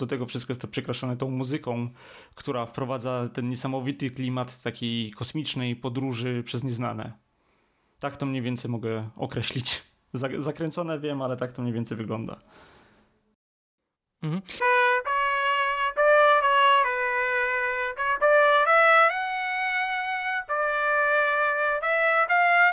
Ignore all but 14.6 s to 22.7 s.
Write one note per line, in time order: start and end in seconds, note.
14.60 15.03 B4
15.05 15.95 C#5
15.96 16.41 D5
16.41 16.83 C#5
16.83 17.96 B4
17.96 18.19 C#5
18.20 18.66 D5
18.66 19.09 E5
19.09 20.44 F#5
20.48 21.81 D5
21.81 22.26 E5
22.28 22.72 F5